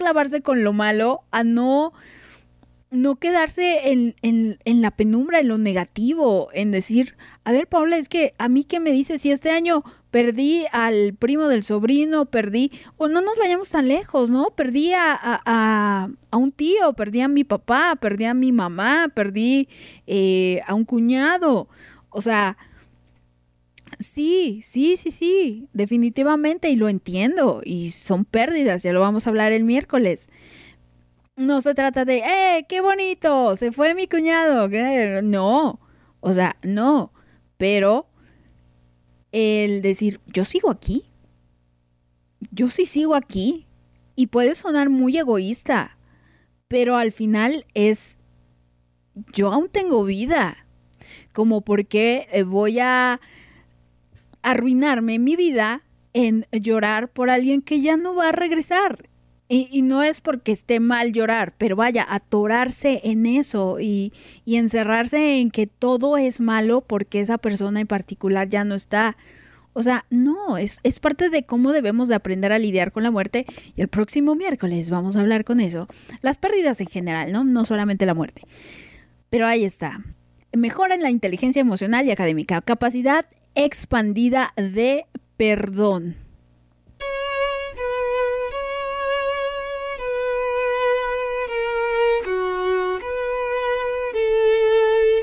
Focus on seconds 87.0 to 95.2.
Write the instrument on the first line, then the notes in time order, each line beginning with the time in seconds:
violin
87.00 C#5
87.76 B4
88.51 C#5
89.98 B4
91.47 A#4
92.25 F#4
93.01 B4
94.13 A4